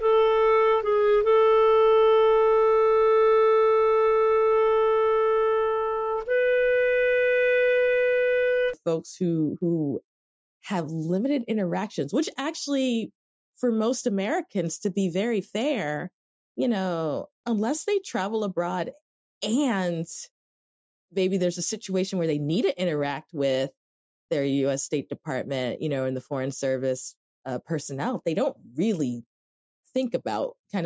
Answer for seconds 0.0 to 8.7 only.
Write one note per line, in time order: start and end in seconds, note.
0.00 0.82 A4
0.82 1.23 G#4
1.23 6.23 A4
6.26 8.73 B4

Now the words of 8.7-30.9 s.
folks who who have limited interactions, which actually for most Americans to be very fair, you know, unless they travel abroad and maybe there's a situation where they need to interact with their US State Department, you know, and the Foreign Service uh, personnel, they don't really think about kind